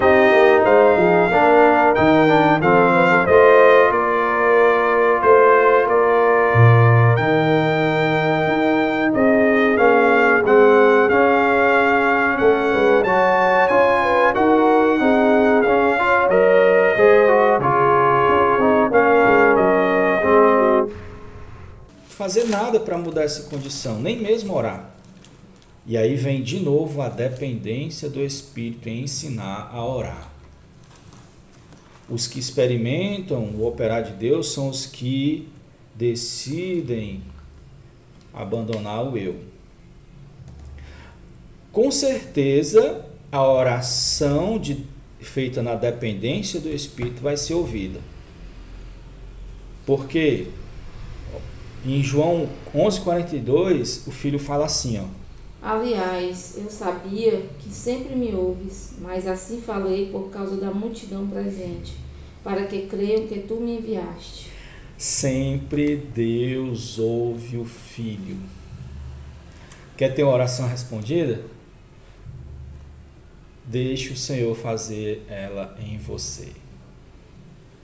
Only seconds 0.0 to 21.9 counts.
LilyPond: <<
  \new Staff \with { instrumentName = "trumpet" } { \time 4/4 \tempo 4 = 92 dis''4 f''2 g''4 | f''4 dis''4 d''2 | c''4 d''2 g''4~ | g''2 dis''4 f''4 |
fis''4 f''2 fis''4 | a''4 gis''4 fis''2 | f''4 dis''2 cis''4~ | cis''4 f''4 dis''2 | }
  \new Staff \with { instrumentName = "horn" } { \time 4/4 g'4 c''8 gis'8 ais'2 | a'8 b'16 a'16 c''4 ais'2 | c''4 ais'2.~ | ais'2 gis'2~ |
gis'2. a'8 b'8 | cis''4. b'8 ais'4 gis'4~ | gis'8 cis''4. c''4 gis'4~ | gis'4 ais'2 gis'8 fis'8 | }
  \new Staff \with { instrumentName = "trombone" } { \time 4/4 dis'2 d'4 dis'8 d'8 | c'4 f'2.~ | f'2. dis'4~ | dis'2. cis'4 |
c'4 cis'2. | fis'4 f'4 fis'4 dis'4 | cis'8 f'8 ais'4 gis'8 fis'8 f'4~ | f'8 dis'8 cis'2 c'4 | }
  \new Staff \with { instrumentName = "tuba" } { \time 4/4 c'8 ais8 gis8 f8 ais4 dis4 | f4 a4 ais2 | a4 ais4 ais,4 dis4~ | dis4 dis'4 c'4 ais4 |
gis4 cis'2 a8 gis8 | fis4 cis'4 dis'4 c'4 | cis'4 fis4 gis4 cis4 | cis'8 c'8 ais8 gis8 fis4 gis4 | }
>>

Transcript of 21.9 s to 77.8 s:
fazer nada para mudar essa condição, nem mesmo orar. E aí vem de novo a dependência do Espírito em ensinar a orar. Os que experimentam o operar de Deus são os que decidem abandonar o eu. Com certeza, a oração de, feita na dependência do Espírito vai ser ouvida. Porque Em João 11:42, o filho fala assim, ó: Aliás, eu sabia que sempre me ouves, mas assim falei por causa da multidão presente, para que creiam que tu me enviaste. Sempre Deus ouve o filho. Quer ter uma oração respondida? Deixe o Senhor fazer ela em você.